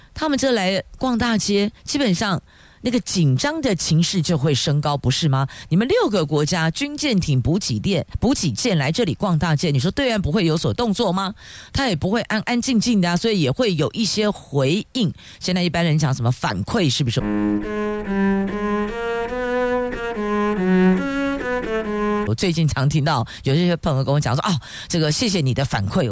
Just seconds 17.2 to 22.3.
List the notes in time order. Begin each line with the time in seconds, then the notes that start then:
17.20 G#2
17.63 G#3
18.05 G3
18.50 G#3
18.88 A#3
19.29 B3
19.94 A#3
20.15 G#3
20.56 F#3
20.97 C#4
21.41 B3
21.65 A3
21.84 G#3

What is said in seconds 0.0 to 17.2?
他们这来逛大街，基本上。那个紧张的情势就会升高，不是吗？你们六个国家军舰艇、补给舰、补给舰来这里逛大街，你说对岸不会有所动作吗？他也不会安安静静的啊，所以也会有一些回应。现在一般人讲什么反馈，是不是？